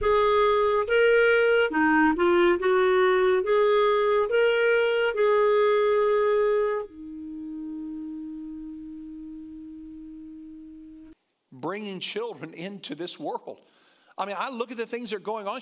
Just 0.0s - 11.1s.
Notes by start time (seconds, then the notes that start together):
0.01 G#4
0.87 A#4
1.71 D#4
2.15 F4
2.59 F#4
3.43 G#4
4.29 A#4
5.14 G#4
6.85 D#4